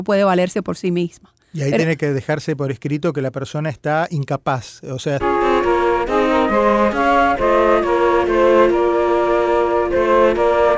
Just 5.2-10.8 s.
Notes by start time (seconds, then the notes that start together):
5.20 C#4 F4 G#4 C#5
5.41 C4
5.63 A#3 A#4
6.06 C4 D#4 G#4 D#5
6.31 A#4
6.49 G#3 G#4 C5
6.92 C#4 C#5 F5
7.37 A3 F4 C5 D#5
7.82 A#3 A#4 C#5
8.26 A3 C5
8.69 A#3 A#4 D5
9.90 A3 C5
10.32 A#3 A#4 D5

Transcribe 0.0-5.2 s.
puede valerse por sí misma. Y ahí tiene que dejarse por escrito que la persona está incapaz, o sea,